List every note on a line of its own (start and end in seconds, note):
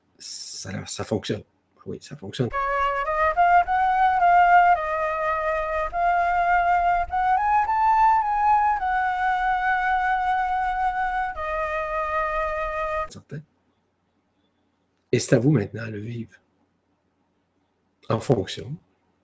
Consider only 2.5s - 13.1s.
2.52 3.05 C#5
3.05 3.34 D#5
3.35 3.64 F5
3.65 4.20 F#5
4.20 4.75 F5
4.75 5.89 D#5
5.92 7.06 F5
7.10 7.36 F#5
7.36 7.65 G#5
7.66 8.21 A5
8.21 8.78 G#5
8.78 11.35 F#5
11.35 13.06 D#5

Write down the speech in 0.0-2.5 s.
ça, fonctionne. Oui, ça fonctionne,